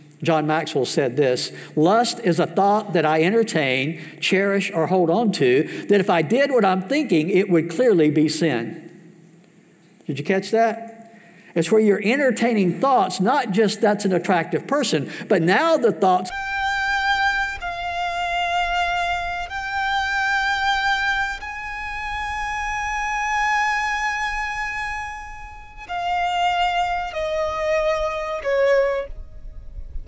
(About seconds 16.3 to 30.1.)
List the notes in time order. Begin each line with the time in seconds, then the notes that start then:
16.30 G5
17.61 F5
19.49 G5
21.40 G#5
25.88 F5
27.13 D#5
28.43 C#5